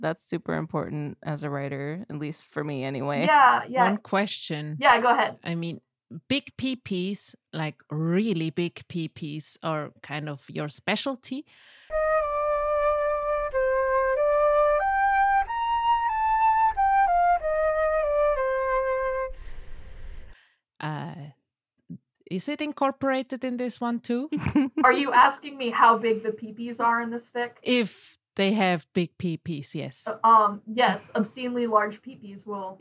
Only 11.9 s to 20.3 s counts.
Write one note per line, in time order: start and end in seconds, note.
11.90 12.21 D#5
12.21 13.50 D5
13.52 14.16 C5
14.16 14.79 D5
14.79 15.43 G5
15.47 16.08 A#5
16.08 16.72 A5
16.76 17.07 G5
17.07 17.39 F5
17.40 18.03 D#5
18.03 18.35 D5
18.36 19.33 C5